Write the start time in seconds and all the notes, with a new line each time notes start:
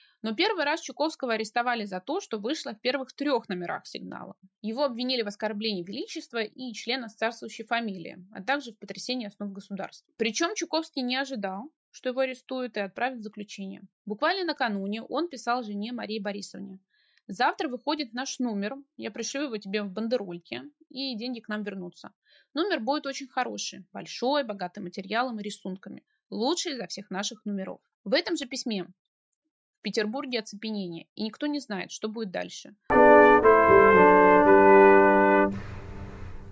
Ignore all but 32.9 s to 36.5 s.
32.90 B3 D4 G#4 D5
33.41 A3 E4 A4 C5
33.68 G3
33.92 F#3 D4
34.44 G3 G4 B4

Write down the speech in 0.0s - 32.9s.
Но первый раз Чуковского арестовали за то, что вышло в первых трех номерах сигнала. Его обвинили в оскорблении величества и члена царствующей фамилии, а также в потрясении основ государства. Причем Чуковский не ожидал, что его арестуют и отправят в заключение. Буквально накануне он писал жене Марии Борисовне. «Завтра выходит наш номер, я пришлю его тебе в бандерольке, и деньги к нам вернутся. Номер будет очень хороший, большой, богатый материалом и рисунками, лучший из всех наших номеров». В этом же письме Петербурге оцепенение, и никто не знает, что будет дальше.